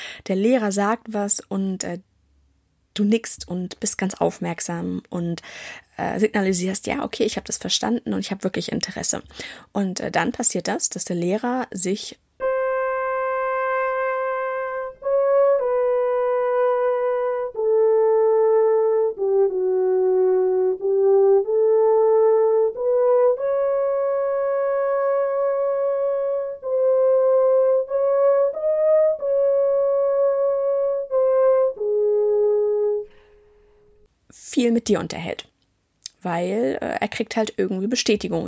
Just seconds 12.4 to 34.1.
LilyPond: \new Staff \with { instrumentName = "horn" } { \time 4/4 \tempo 4 = 93 c''1 | cis''4 b'2. | a'2~ a'8 g'8 fis'4~ | fis'4 g'4 a'2 |
b'4 cis''2.~ | cis''2 c''2 | cis''4 dis''4 cis''2~ | cis''4 c''4 gis'2 | }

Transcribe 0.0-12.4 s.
Der Lehrer sagt was und äh, du nickst und bist ganz aufmerksam und äh, signalisierst, ja, okay, ich habe das verstanden und ich habe wirklich Interesse. Und äh, dann passiert das, dass der Lehrer sich